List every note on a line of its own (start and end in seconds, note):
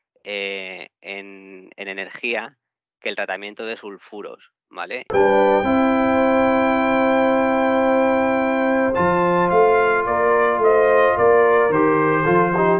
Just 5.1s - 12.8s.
5.10 5.62 G3
5.10 5.64 D4
5.10 5.65 B4
5.10 8.94 G5
5.62 8.93 C4
5.62 8.94 E4
5.62 10.06 C5
8.94 9.51 F3
8.94 11.70 F4
8.94 9.49 A5
9.50 10.06 A3
9.50 10.05 F5
10.05 10.58 A#3
10.05 10.61 A#4
10.05 10.60 D5
10.58 11.13 A3
10.58 11.16 C5
10.58 11.17 D#5
11.16 11.69 A#3
11.16 12.23 A#4
11.16 11.72 D5
11.69 12.24 D#3
11.69 12.24 G4
11.69 12.79 C5
12.23 12.79 F3
12.23 12.52 F4
12.23 12.50 A4
12.55 12.79 D#4
12.55 12.79 G4